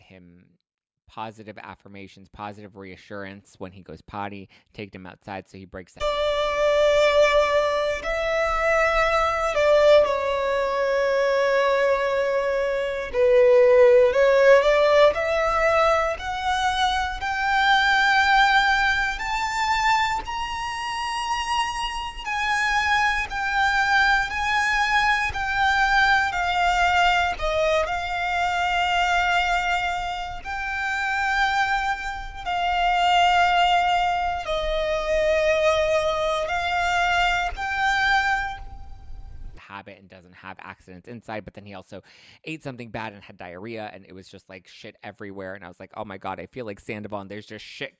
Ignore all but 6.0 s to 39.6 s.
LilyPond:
\new Staff \with { instrumentName = "violin" } { \time 4/4 \tempo 4 = 59 d''2 e''4. d''8 | cis''2. b'4 | cis''8 d''8 e''4 fis''4 g''4~ | g''4 a''4 ais''2 |
gis''4 g''4 gis''4 g''4 | f''4 dis''8 f''2~ f''8 | g''2 f''2 | dis''2 f''4 g''4 | }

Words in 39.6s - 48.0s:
habit and doesn't have accidents inside. But then he also ate something bad and had diarrhea, and it was just like shit everywhere. And I was like, oh my God, I feel like Sandoval, and there's just shit